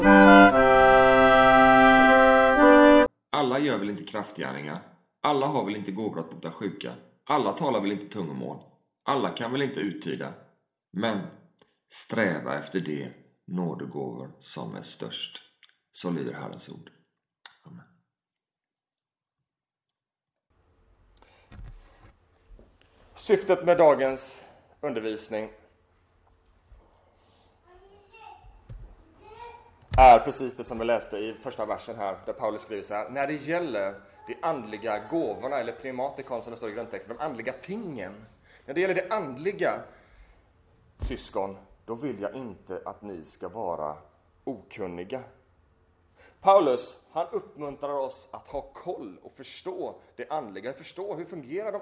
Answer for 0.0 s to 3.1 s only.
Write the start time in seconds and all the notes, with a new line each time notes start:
0.00 G3 D4 B4 G5
0.25 F5
0.49 C3 C4 G4 E5
2.06 C4
2.54 B3 D4 D5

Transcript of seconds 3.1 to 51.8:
Alla gör väl inte kraftgärningar? Alla har väl inte gåvor att bota sjuka? Alla talar väl inte tungomål? Alla kan väl inte uttyda? Men sträva efter det nådegåvor som är störst. Så lyder Herrens ord. Amen. Syftet med dagens undervisning är precis det som vi läste i första versen här, där Paulus skriver så här. När det gäller de andliga gåvorna, eller primatikon som det står i grundtexten, de andliga tingen. När det gäller det andliga, syskon, då vill jag inte att ni ska vara okunniga. Paulus, han uppmuntrar oss att ha koll och förstå det andliga, förstå hur fungerar de